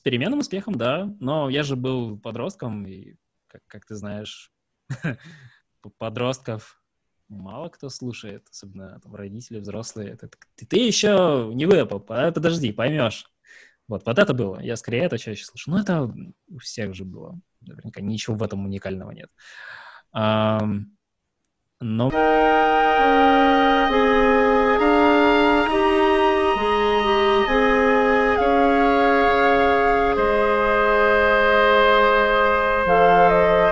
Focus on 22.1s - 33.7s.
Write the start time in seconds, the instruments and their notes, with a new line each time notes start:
22.10 bassoon D#4, clarinet A#4, oboe D#5, flute G5
22.98 bassoon C#4
23.87 bassoon C4, clarinet G#4, flute G#5
24.78 bassoon D4, oboe F5, flute A#5
25.65 bassoon D#4, clarinet G4, oboe D#5
26.55 bassoon G#3, clarinet G#4
27.03 clarinet G4
27.46 bassoon C4, clarinet G#4, flute G#5
28.36 bassoon C#4, oboe C#5, flute F5
29.26 bassoon C#3
30.15 bassoon G#3, oboe C5, flute D#5
32.85 bassoon F3, clarinet A4, flute F5
33.28 flute D#5